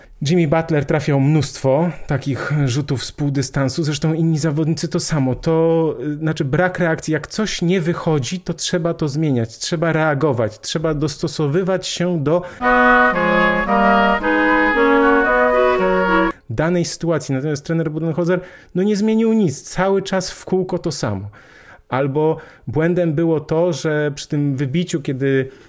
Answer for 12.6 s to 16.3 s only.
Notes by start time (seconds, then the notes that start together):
12.60 B3 F#4 D#5
13.10 F3 G#3 G#4 C#5
13.65 G3 A#3 A#4 D#5
14.18 G#3 D#4 G#4 B4
14.73 A#3 C#4 C#5
15.00 F#4
15.24 B3 D#5
15.52 F#4 B4
15.78 F#3 A#4 C#5
16.06 E4